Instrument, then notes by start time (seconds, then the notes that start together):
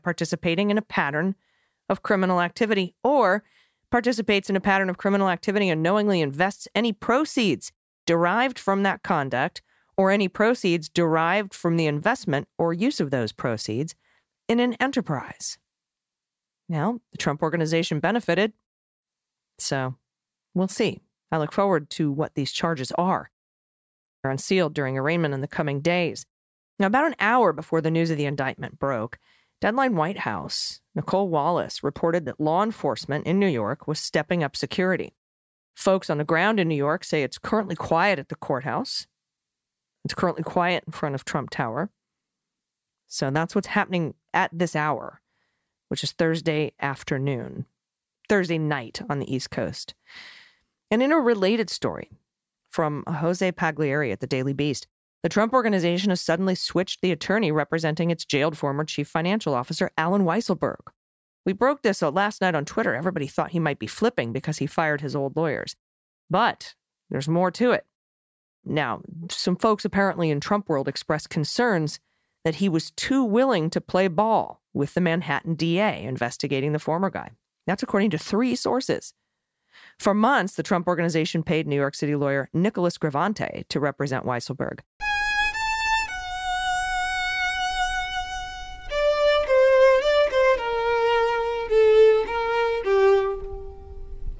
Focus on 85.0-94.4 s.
violin
85.00 G#5
85.53 A5
86.08 F#5
88.90 D5
89.47 C5
90.01 D5
90.31 C5
90.57 A#4
91.68 A4
92.26 A#4
92.84 G4